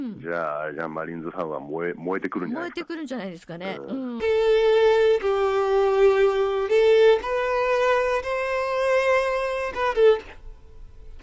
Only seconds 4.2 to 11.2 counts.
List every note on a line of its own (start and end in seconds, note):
4.20 5.20 A4
5.20 6.69 G4
6.69 7.19 A4
7.22 8.22 B4
8.22 9.72 C5
9.74 9.95 B4
9.95 10.20 A4